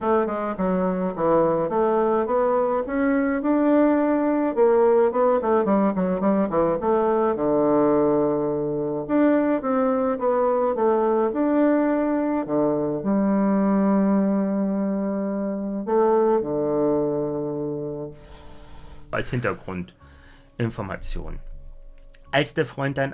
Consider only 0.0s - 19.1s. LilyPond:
\new Staff \with { instrumentName = "bassoon" } { \time 4/4 \tempo 4 = 106 a8 gis8 fis4 e4 a4 | b4 cis'4 d'2 | ais4 b8 a8 g8 fis8 g8 e8 | a4 d2. |
d'4 c'4 b4 a4 | d'2 d4 g4~ | g1 | a4 d2. | }